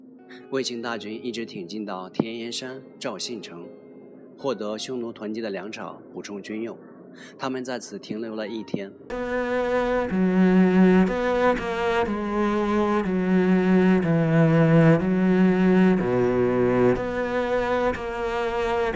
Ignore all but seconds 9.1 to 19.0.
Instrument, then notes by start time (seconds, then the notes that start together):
cello
9.10 B3
10.11 F#3
11.07 B3
11.58 A#3
12.06 G#3
13.04 F#3
14.03 E3
15.00 F#3
15.99 B2
16.96 B3
17.94 A#3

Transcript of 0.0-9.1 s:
卫青大军一直挺进到田岩山、赵信城，获得匈奴囤积的粮草，补充军用。他们在此停留了一天，